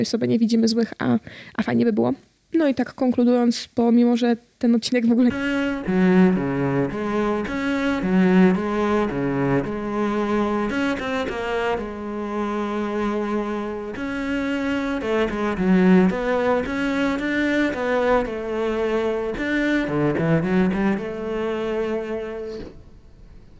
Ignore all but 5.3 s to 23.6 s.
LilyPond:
\new Staff \with { instrumentName = "cello" } { \time 4/4 \tempo 4 = 111 cis'4 fis4 cis4 gis4 | cis'4 fis4 gis4 cis4 | gis2 cis'8 c'8 ais4 | gis1 |
cis'2 a8 gis8 fis4 | b4 cis'4 d'4 b4 | a2 d'4 d8 e8 | fis8 g8 a2. | }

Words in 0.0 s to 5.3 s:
sobie nie widzimy złych, a, a fajnie by było. No i tak konkludując, bo mimo, że ten odcinek w ogóle